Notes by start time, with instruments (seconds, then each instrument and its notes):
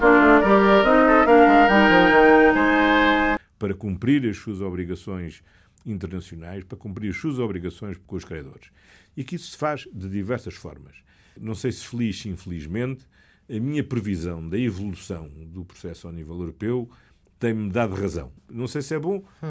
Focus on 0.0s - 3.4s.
0.00 bassoon A#3, clarinet D4, oboe F4, flute D5
0.20 bassoon A3
0.40 bassoon G3, clarinet G4, oboe A#4
0.83 bassoon C4, clarinet D#4, flute D#5
1.07 oboe A4
1.25 bassoon A#3, clarinet D4, oboe A#4, flute F5
1.47 bassoon G#3
1.68 bassoon G3, clarinet D#4, flute G5
1.89 bassoon F3
2.10 bassoon D#3
2.53 bassoon G#3, oboe C5, flute G#5